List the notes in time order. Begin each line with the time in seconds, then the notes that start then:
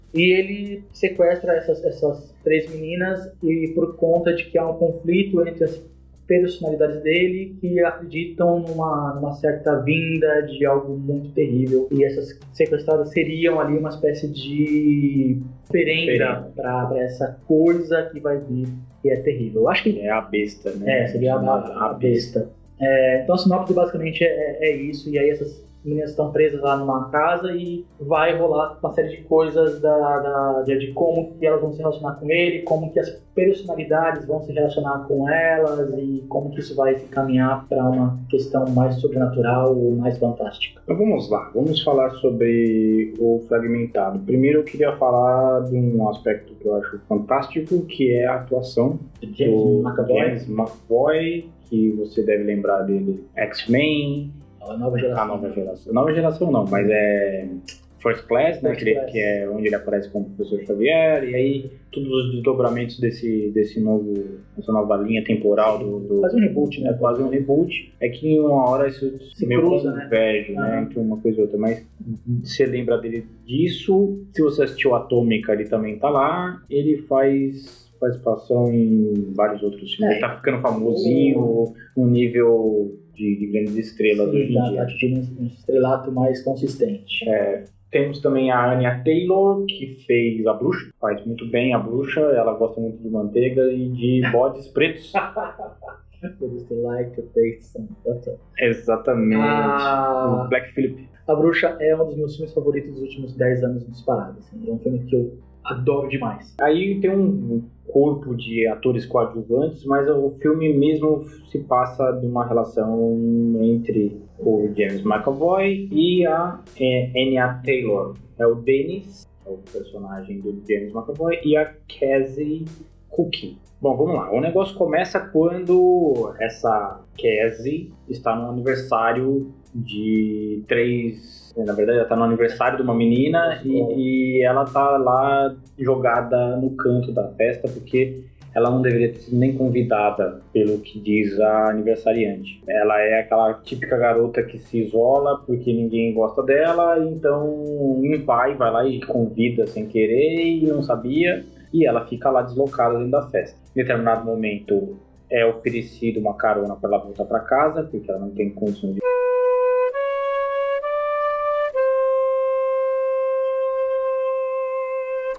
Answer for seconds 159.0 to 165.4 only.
159.00 B4
159.91 C#5
160.81 D5
161.73 C5